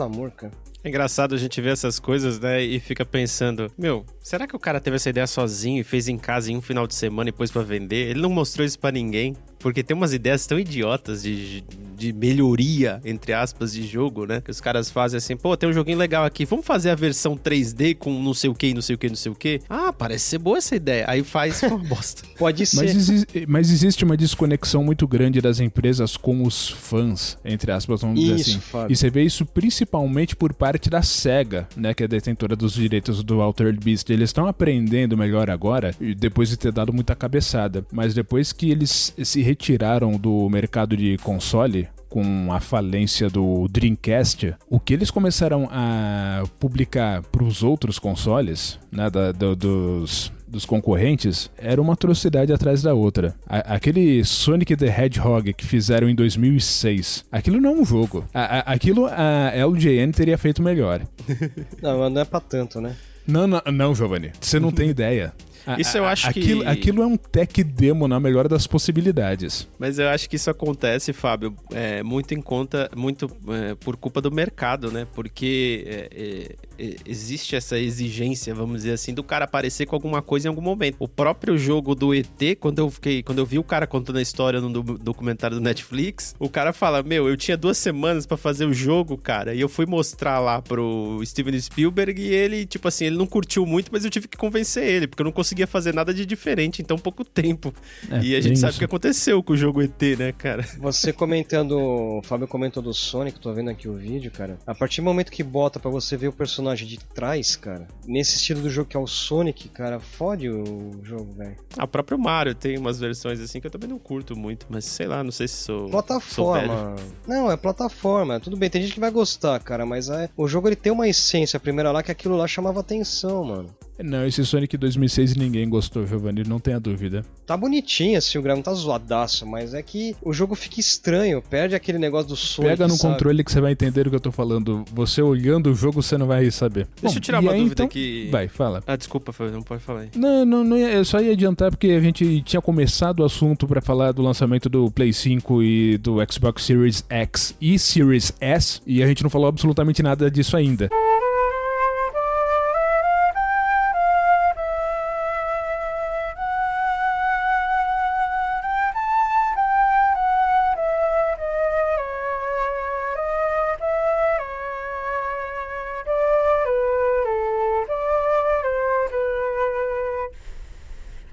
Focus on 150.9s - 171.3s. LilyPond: \new Staff \with { instrumentName = "flute" } { \time 4/4 \tempo 4 = 99 a'8 b'8 c''4 d''4 e''8 f''8 | g''4 f''4 e''2~ | e''4 fis''2.~ | fis''8. g''8 a''4 g''4 fis''8.~ |
fis''16 e''4 dis''4 cis''4.~ cis''16~ | cis''16 dis''4 e''4 cis''4.~ cis''16~ | cis''4 d''4 b'4 a'4 | d''4~ d''16 c''8. b'2 | }